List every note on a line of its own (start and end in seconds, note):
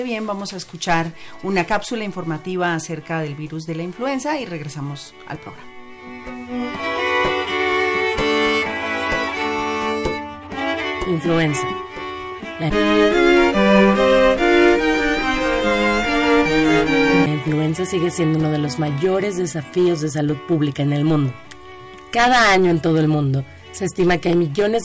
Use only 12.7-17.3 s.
12.70 13.12 G#3
12.70 13.10 D#4
12.70 13.33 G#4
12.70 13.12 D#5
13.10 13.54 C#4
13.10 13.51 F4
13.10 13.52 F5
13.34 13.53 A#4
13.52 13.95 G3
13.52 14.36 G4
13.52 13.95 B4
13.52 13.94 D5
13.95 14.37 C4
13.95 14.36 C5
13.95 14.37 D#5
14.36 14.78 D4
14.36 14.78 F4
14.36 15.19 A#4
14.36 14.78 F5
14.78 16.03 D#4
14.78 14.98 D#4
14.78 15.61 G5
14.98 15.18 D4
15.20 15.41 C4
15.20 16.02 C5
15.41 15.62 A#3
15.62 16.04 G#3
15.62 16.44 F5
16.02 16.45 A#3
16.02 16.48 D4
16.02 16.65 A#4
16.44 17.07 D#3
16.44 16.85 D#4
16.44 16.64 G5
16.64 16.87 G#4
16.64 16.85 F5
16.85 17.26 C#4
16.85 17.26 A#4
16.85 17.26 G5
17.12 17.19 F3
17.19 17.26 D#3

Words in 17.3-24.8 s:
influenza sigue siendo uno de los mayores desafíos de salud pública en el mundo. Cada año en todo el mundo se estima que hay millones